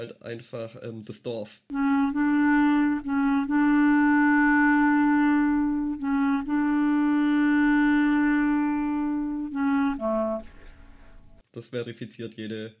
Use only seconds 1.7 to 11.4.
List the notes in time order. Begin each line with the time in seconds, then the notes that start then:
1.70 C#4
2.12 D4
3.03 C#4
3.46 D4
5.98 C#4
6.45 D4
9.51 C#4
9.97 A3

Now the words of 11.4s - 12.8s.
Das verifiziert jede.